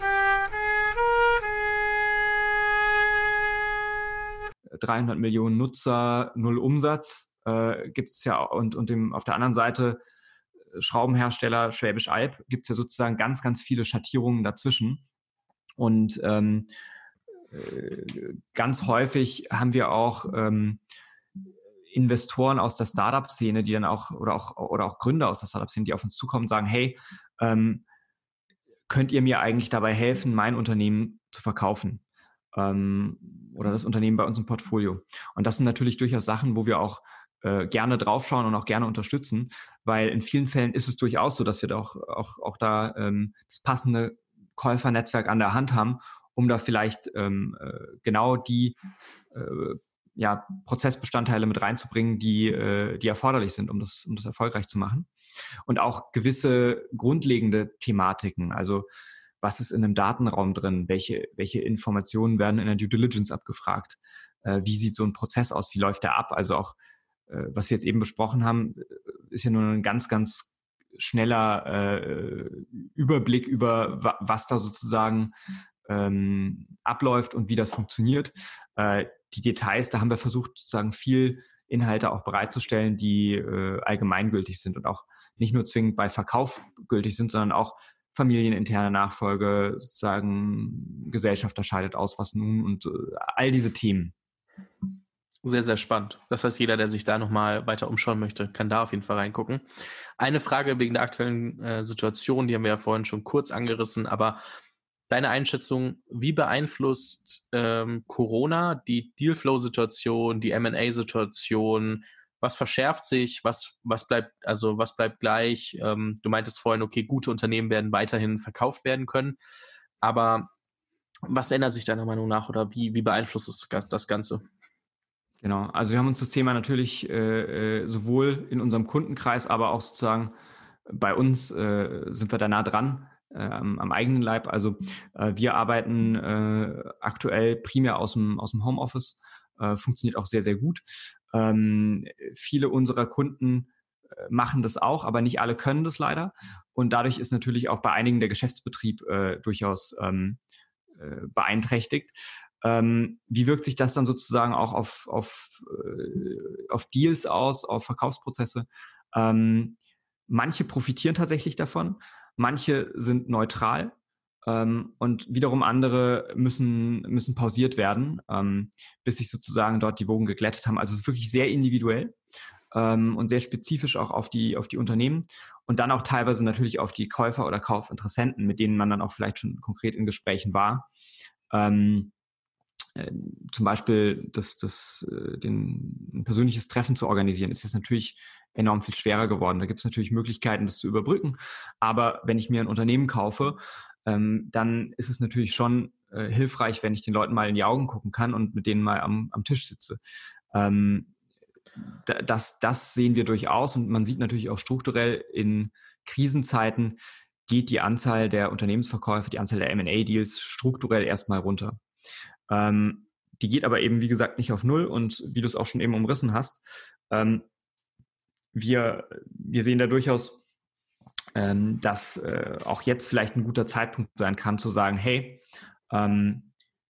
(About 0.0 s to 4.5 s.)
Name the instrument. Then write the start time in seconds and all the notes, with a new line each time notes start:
oboe
0.00 G4
0.51 G#4
0.95 A#4
1.41 G#4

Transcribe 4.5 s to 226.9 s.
300 Millionen Nutzer, null Umsatz, äh, gibt es ja und, und dem auf der anderen Seite Schraubenhersteller Schwäbisch Alb gibt es ja sozusagen ganz, ganz viele Schattierungen dazwischen. Und ähm, äh, ganz häufig haben wir auch ähm, Investoren aus der Startup-Szene, die dann auch oder auch oder auch Gründer aus der Startup-Szene, die auf uns zukommen und sagen, hey, ähm, könnt ihr mir eigentlich dabei helfen, mein Unternehmen zu verkaufen? Ähm, oder das Unternehmen bei uns im Portfolio. Und das sind natürlich durchaus Sachen, wo wir auch äh, gerne draufschauen und auch gerne unterstützen, weil in vielen Fällen ist es durchaus so, dass wir da auch, auch, auch da ähm, das passende Käufernetzwerk an der Hand haben, um da vielleicht ähm, äh, genau die äh, ja, Prozessbestandteile mit reinzubringen, die, äh, die erforderlich sind, um das, um das erfolgreich zu machen. Und auch gewisse grundlegende Thematiken, also was ist in einem Datenraum drin, welche, welche Informationen werden in der Due Diligence abgefragt, äh, wie sieht so ein Prozess aus, wie läuft der ab, also auch äh, was wir jetzt eben besprochen haben, äh, ist ja nur ein ganz, ganz schneller äh, Überblick über, wa was da sozusagen ähm, abläuft und wie das funktioniert. Äh, die Details, da haben wir versucht, sozusagen viel Inhalte auch bereitzustellen, die äh, allgemeingültig sind und auch nicht nur zwingend bei Verkauf gültig sind, sondern auch familieninterne Nachfolge, sozusagen Gesellschafter scheidet aus, was nun und äh, all diese Themen. Sehr, sehr spannend. Das heißt, jeder, der sich da nochmal weiter umschauen möchte, kann da auf jeden Fall reingucken. Eine Frage wegen der aktuellen äh, Situation, die haben wir ja vorhin schon kurz angerissen, aber deine Einschätzung, wie beeinflusst ähm, Corona die Dealflow-Situation, die M&A-Situation? Was verschärft sich? Was, was bleibt, also was bleibt gleich? Ähm, du meintest vorhin, okay, gute Unternehmen werden weiterhin verkauft werden können, aber was ändert sich deiner Meinung nach oder wie, wie beeinflusst es das Ganze? Genau, also wir haben uns das Thema natürlich äh, äh, sowohl in unserem Kundenkreis, aber auch sozusagen bei uns äh, sind wir da nah dran äh, am, am eigenen Leib. Also äh, wir arbeiten äh, aktuell primär aus dem, aus dem Homeoffice, äh, funktioniert auch sehr, sehr gut. Ähm, viele unserer Kunden äh, machen das auch, aber nicht alle können das leider. Und dadurch ist natürlich auch bei einigen der Geschäftsbetrieb äh, durchaus ähm, äh, beeinträchtigt. Ähm, wie wirkt sich das dann sozusagen auch auf, auf, äh, auf Deals aus, auf Verkaufsprozesse? Ähm, manche profitieren tatsächlich davon, manche sind neutral ähm, und wiederum andere müssen, müssen pausiert werden, ähm, bis sich sozusagen dort die Wogen geglättet haben. Also es ist wirklich sehr individuell ähm, und sehr spezifisch auch auf die, auf die Unternehmen und dann auch teilweise natürlich auf die Käufer oder Kaufinteressenten, mit denen man dann auch vielleicht schon konkret in Gesprächen war. Ähm, äh, zum Beispiel das, das, äh, den, ein persönliches Treffen zu organisieren, ist jetzt natürlich enorm viel schwerer geworden. Da gibt es natürlich Möglichkeiten, das zu überbrücken. Aber wenn ich mir ein Unternehmen kaufe, ähm, dann ist es natürlich schon äh, hilfreich, wenn ich den Leuten mal in die Augen gucken kann und mit denen mal am, am Tisch sitze. Ähm, das, das sehen wir durchaus und man sieht natürlich auch strukturell in Krisenzeiten geht die Anzahl der Unternehmensverkäufe, die Anzahl der M&A-Deals strukturell erstmal runter. Ähm, die geht aber eben, wie gesagt, nicht auf Null und wie du es auch schon eben umrissen hast, ähm, wir, wir sehen da durchaus, ähm, dass äh, auch jetzt vielleicht ein guter Zeitpunkt sein kann, zu sagen, hey, ähm,